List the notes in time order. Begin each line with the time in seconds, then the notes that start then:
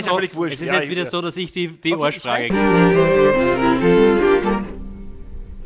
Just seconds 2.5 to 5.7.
2.50 G3 D4 G4 A#4
2.70 F3
2.93 E3 G3 C5
3.14 D3
3.33 C3 C4 F4
3.55 E4 A#4
3.80 F3 F4 A4
3.96 G3
4.20 A#3 D4 G4
4.42 G3 A#3 A4
4.51 A#4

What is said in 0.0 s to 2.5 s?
ist so, es ist Ja, jetzt wieder ja. so, dass ich die, die Okay, Ohrfrage